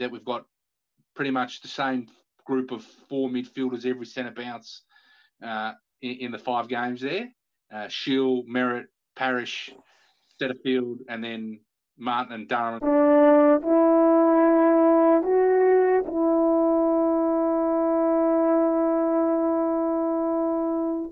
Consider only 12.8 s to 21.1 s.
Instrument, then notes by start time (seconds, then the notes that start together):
horn
12.81 D4
13.62 E4
15.23 F#4
16.06 E4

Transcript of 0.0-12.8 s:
that we've got pretty much the same group of four midfielders every centre bounce uh, in, in, the five games there. Uh, Shiel, Merrett, Parish, Setterfield, and then Martin and Dara on